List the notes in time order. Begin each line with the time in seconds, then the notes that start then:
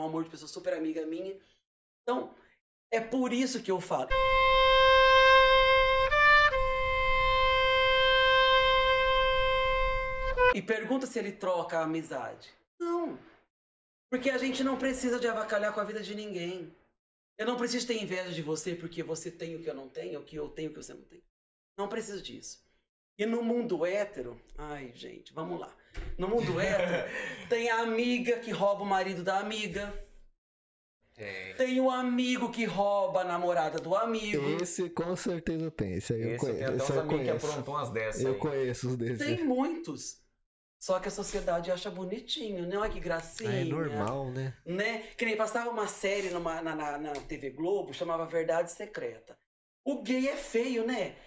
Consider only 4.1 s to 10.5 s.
4.10 C5
6.10 D5
6.51 C5
10.36 B4